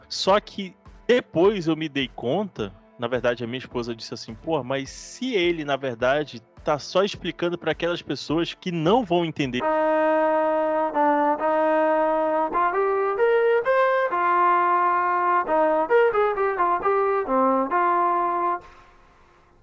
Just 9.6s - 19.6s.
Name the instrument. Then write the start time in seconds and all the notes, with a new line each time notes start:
trombone
9.60 D#4
10.93 D4
11.39 D#4
12.53 F4
12.73 G4
13.17 A#4
13.65 C5
14.10 F4
15.47 D#4
15.89 A#4
16.12 G#4
16.36 G4
16.58 F4
16.82 G4
17.26 C4
17.70 F4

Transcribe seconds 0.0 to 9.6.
Só que depois eu me dei conta na verdade, a minha esposa disse assim: pô, mas se ele, na verdade, tá só explicando para aquelas pessoas que não vão entender